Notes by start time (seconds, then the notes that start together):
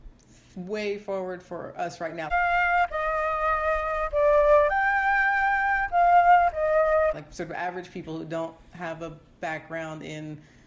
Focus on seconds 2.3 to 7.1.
2.30 F5
2.90 D#5
4.12 D5
4.69 G5
5.90 F5
6.52 D#5